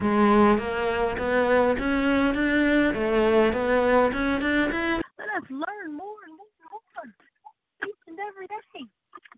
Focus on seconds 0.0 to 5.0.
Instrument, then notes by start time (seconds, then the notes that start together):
cello
0.01 G#3
0.57 A#3
1.18 B3
1.78 C#4
2.34 D4
2.94 A3
3.53 B3
4.13 C#4
4.41 D4
4.71 E4